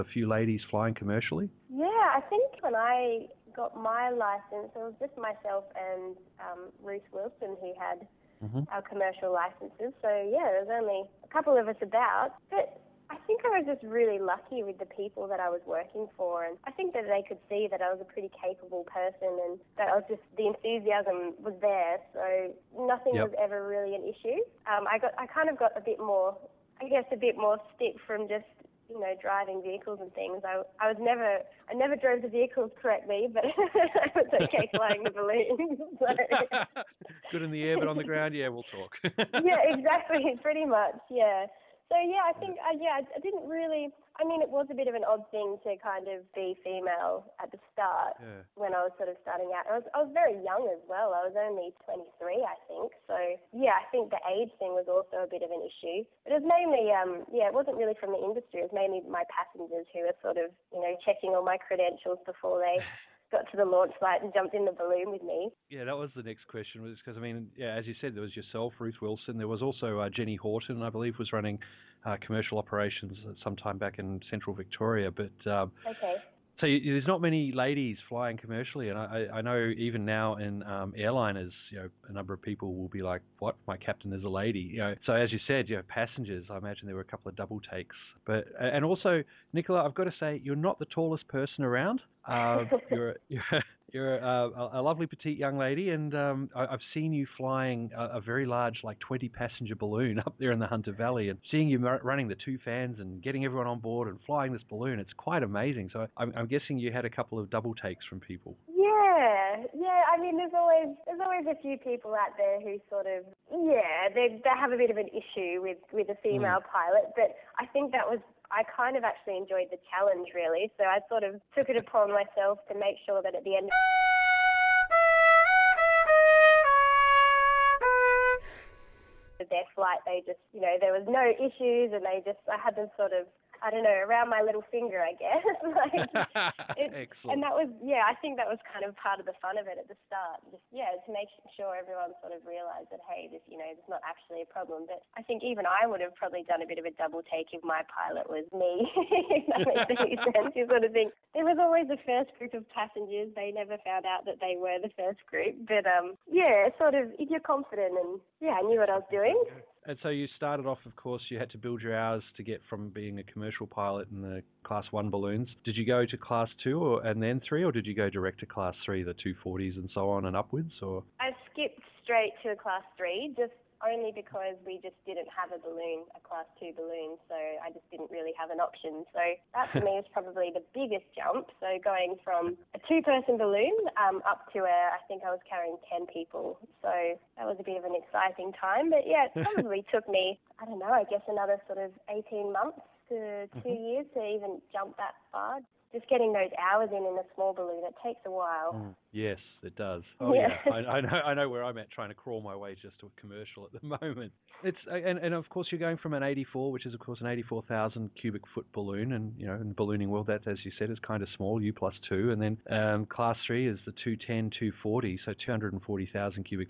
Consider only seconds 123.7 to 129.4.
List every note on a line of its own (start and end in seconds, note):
123.70 124.87 F#5
124.90 125.45 E5
125.45 125.74 F#5
125.76 126.05 E5
126.06 126.64 D#5
126.64 127.80 C#5
127.81 128.39 B4